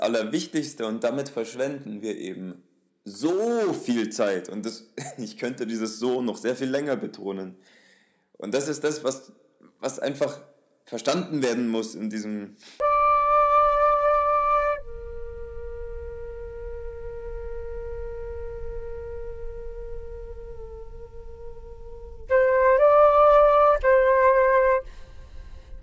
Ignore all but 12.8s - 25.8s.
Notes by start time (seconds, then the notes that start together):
12.80 D5
14.78 A#4
22.30 C5
22.78 D5
23.83 C5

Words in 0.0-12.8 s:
Allerwichtigste, und damit verschwenden wir eben so viel Zeit. Und das, ich könnte dieses so noch sehr viel länger betonen. Und das ist das, was, was einfach verstanden werden muss in diesem,